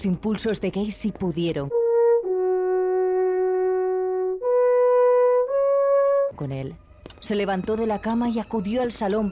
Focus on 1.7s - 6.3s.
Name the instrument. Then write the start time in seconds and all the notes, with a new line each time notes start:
horn
1.70 A#4
2.23 F#4
4.40 B4
5.47 C#5